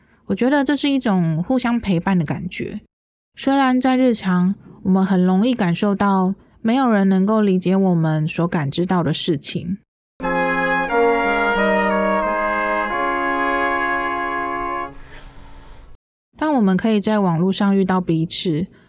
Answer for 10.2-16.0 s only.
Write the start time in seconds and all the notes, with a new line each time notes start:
10.20 F3 C4 G#4 G#5
10.87 A#3 C#4 A#4 F5
11.23 G#3
11.54 G3 D#4 D#5
11.90 C#5
12.21 G#3 G#4 C5
12.89 C#3 F4 C#5